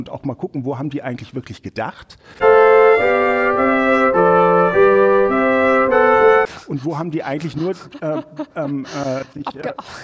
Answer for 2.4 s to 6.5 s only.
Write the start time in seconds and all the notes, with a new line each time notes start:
2.40 A3 A4 C5 F5
2.96 B3 G4 D5
3.56 C4 E5
3.85 C5
4.13 F3 A4 D5
4.72 G3 G4 B4
5.28 C4 C5 E5
5.87 B3 A4 F#5
6.19 A3